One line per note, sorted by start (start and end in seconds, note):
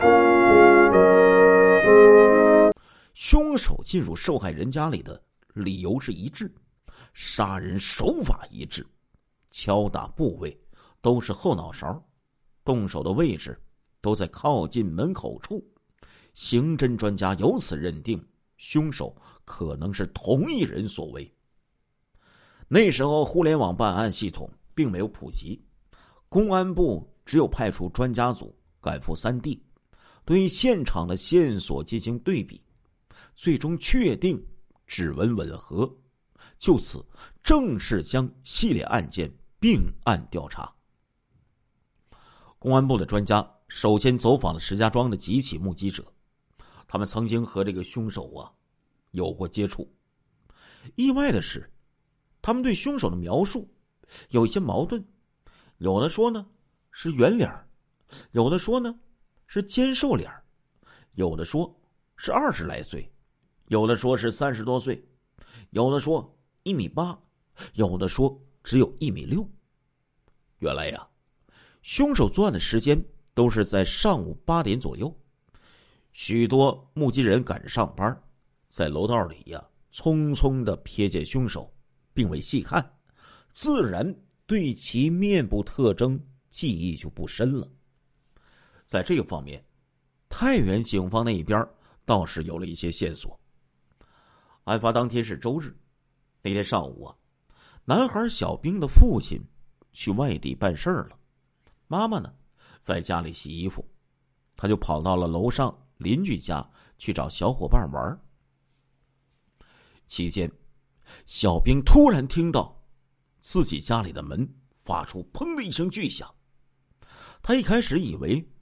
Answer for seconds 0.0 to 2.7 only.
0.00 0.46 A#3
0.00 1.82 C#4
0.00 0.91 F4
0.00 0.91 F5
0.48 0.91 G#3
0.91 1.82 F#3
0.91 1.82 A#4
0.91 2.72 D#5
1.82 2.72 G#3
1.82 2.72 C4
1.82 2.27 G#4
2.27 2.72 D#4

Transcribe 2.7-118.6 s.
凶手进入受害人家里的理由是一致，杀人手法一致，敲打部位都是后脑勺，动手的位置都在靠近门口处。刑侦专家由此认定。凶手可能是同一人所为。那时候，互联网办案系统并没有普及，公安部只有派出专家组赶赴三地，对现场的线索进行对比，最终确定指纹吻合，就此正式将系列案件并案调查。公安部的专家首先走访了石家庄的几起目击者。他们曾经和这个凶手啊有过接触。意外的是，他们对凶手的描述有一些矛盾。有的说呢是圆脸有的说呢是尖瘦脸有的说是二十来岁，有的说是三十多岁，有的说一米八，有的说只有一米六。原来呀，凶手作案的时间都是在上午八点左右。许多目击人赶着上班，在楼道里呀，匆匆的瞥见凶手，并未细看，自然对其面部特征记忆就不深了。在这个方面，太原警方那一边倒是有了一些线索。案发当天是周日，那天上午啊，男孩小兵的父亲去外地办事儿了，妈妈呢在家里洗衣服，他就跑到了楼上。邻居家去找小伙伴玩期间，小兵突然听到自己家里的门发出“砰”的一声巨响。他一开始以为